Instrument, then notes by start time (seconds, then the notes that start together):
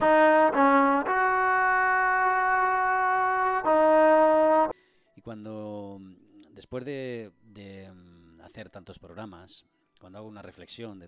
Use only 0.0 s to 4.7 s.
trombone
0.00 D#4
0.53 C#4
1.06 F#4
3.64 D#4